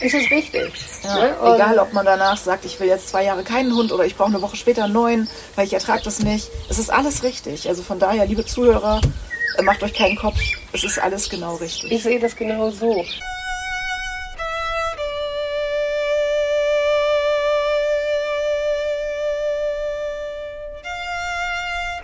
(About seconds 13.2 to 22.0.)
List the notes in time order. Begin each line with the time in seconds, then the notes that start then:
13.20 F#5
14.37 E5
14.97 D5
20.83 F5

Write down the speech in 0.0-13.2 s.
Ist es richtig. Ja, ne? Egal, ob man danach sagt, ich will jetzt zwei Jahre keinen Hund oder ich brauche eine Woche später einen neuen, weil ich ertrage das nicht. Es ist alles richtig. Also von daher, liebe Zuhörer, macht euch keinen Kopf. Es ist alles genau richtig. Ich sehe das genau so.